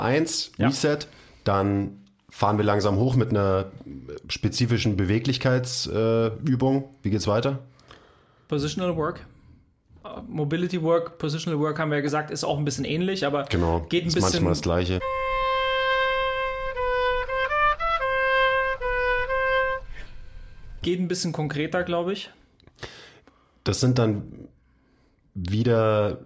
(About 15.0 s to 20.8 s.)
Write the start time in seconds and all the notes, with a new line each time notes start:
15.00 C5
16.74 B4
17.27 C5
17.48 D5
17.79 E5
18.00 C5
18.80 B4
19.27 C5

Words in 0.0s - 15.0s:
eins, Reset. Ja. Dann fahren wir langsam hoch mit einer spezifischen Beweglichkeitsübung. Äh, Wie geht's weiter? Positional Work. Mobility Work, Positional Work haben wir ja gesagt, ist auch ein bisschen ähnlich, aber genau, geht, ein bisschen, das Gleiche.